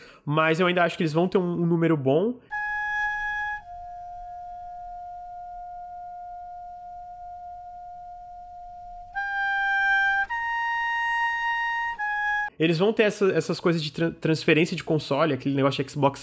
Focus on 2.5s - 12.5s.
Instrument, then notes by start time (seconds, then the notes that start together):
clarinet
2.50 G#5
3.60 F5
9.14 G5
10.29 A#5
11.97 G#5